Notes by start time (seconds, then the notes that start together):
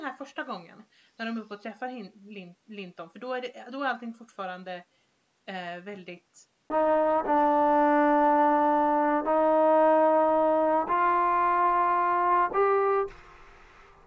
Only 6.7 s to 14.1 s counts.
6.70 D#4
7.25 D4
9.25 D#4
10.88 F4
12.53 G4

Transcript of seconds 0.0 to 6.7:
här första gången när de är uppe och träffar Hin, Lin, Linton. För då är, det, då är allting fortfarande eh, väldigt